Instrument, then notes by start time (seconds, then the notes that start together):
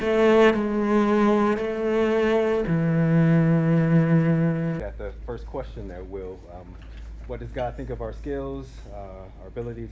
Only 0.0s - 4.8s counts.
cello
0.00 A3
0.54 G#3
1.57 A3
2.66 E3